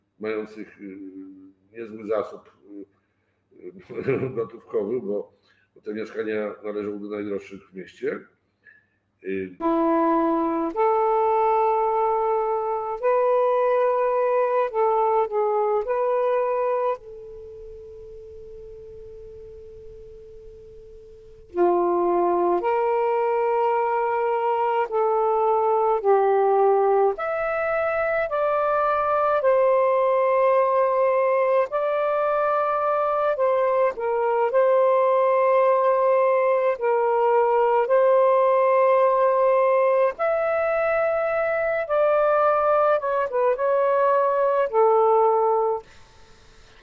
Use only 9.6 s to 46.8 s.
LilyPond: \new Staff \with { instrumentName = "saxophone" } { \time 4/4 \tempo 4 = 53 e'4 a'2 b'4~ | b'8 a'8 gis'8 b'4 a'4.~ | a'2~ a'8 f'4 ais'8~ | ais'4. a'4 g'4 e''8~ |
e''8 d''4 c''2 d''8~ | d''4 c''8 ais'8 c''2 | ais'4 c''2 e''4~ | e''8 d''4 cis''16 b'16 cis''4 a'4 | }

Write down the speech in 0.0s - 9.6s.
mających niezły zasób gotówkowy, bo te mieszkania należą do najdroższych w mieście Y,